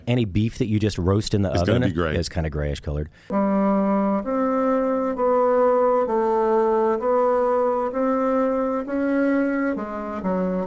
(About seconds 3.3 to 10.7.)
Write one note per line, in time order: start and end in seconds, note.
3.30 4.22 G3
4.24 5.15 C4
5.15 6.06 B3
6.06 6.98 A3
6.99 7.91 B3
7.92 8.84 C4
8.86 9.75 C#4
9.75 10.21 G#3
10.22 10.66 F#3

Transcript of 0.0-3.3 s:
any beef that you just roast in the It's oven is kind of grayish colored.